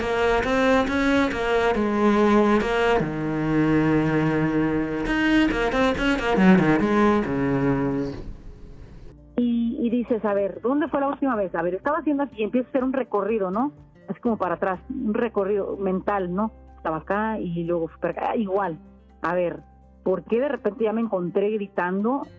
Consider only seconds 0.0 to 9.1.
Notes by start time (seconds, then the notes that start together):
0.00 A#3
0.44 C4
0.88 C#4
1.32 A#3
1.74 G#3
2.61 A#3
3.00 D#3
5.06 D#4
5.51 A#3
5.72 C4
5.97 C#4
6.19 A#3
6.37 F#3
6.58 D#3
6.79 G#3
7.26 C#3